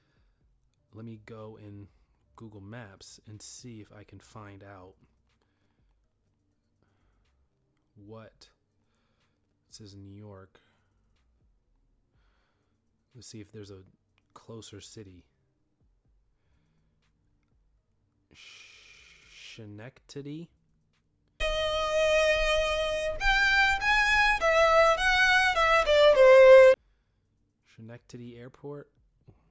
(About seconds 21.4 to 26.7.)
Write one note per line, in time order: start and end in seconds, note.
21.40 23.16 D#5
23.20 23.79 G5
23.80 24.40 G#5
24.40 24.97 E5
24.97 25.54 F#5
25.54 25.84 E5
25.85 26.15 D5
26.15 26.74 C5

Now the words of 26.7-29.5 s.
Schenectady Airport.